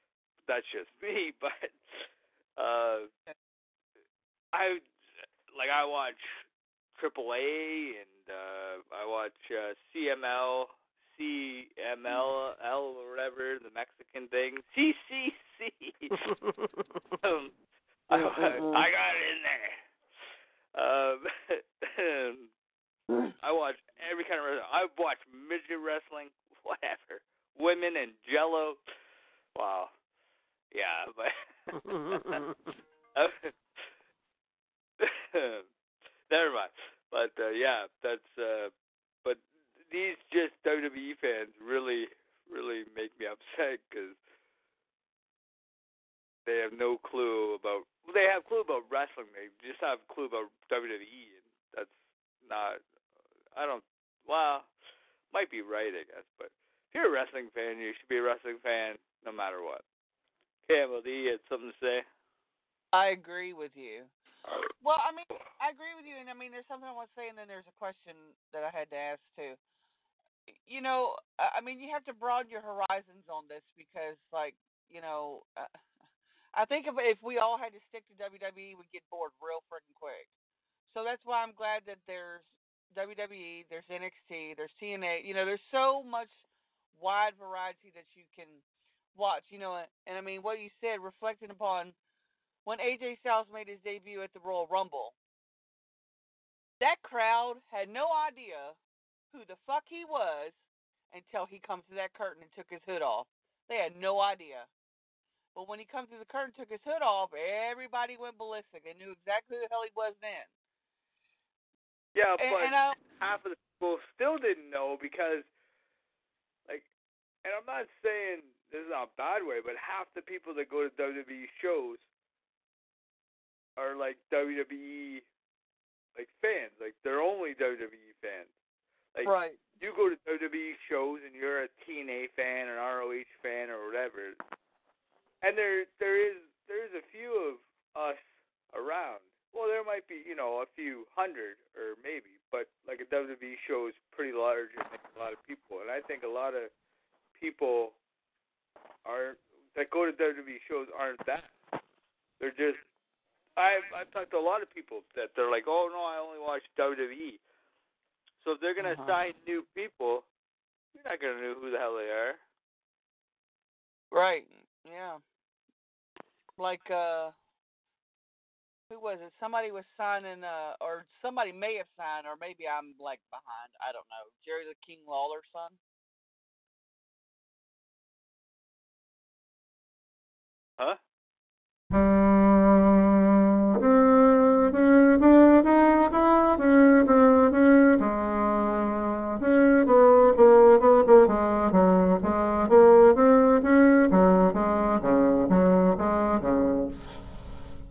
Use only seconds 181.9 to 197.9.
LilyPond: \new Staff \with { instrumentName = "bassoon" } { \time 4/4 \tempo 4 = 128 g1 | c'2 cis'4 d'4 | dis'4 e'4 cis'4 c'4 | cis'4 gis2. |
cis'4 b4 ais4 b8 ais8 | gis4 fis4 gis4 ais4 | c'4 cis'4 fis4 gis4 | cis4 fis4 gis4 cis4 | }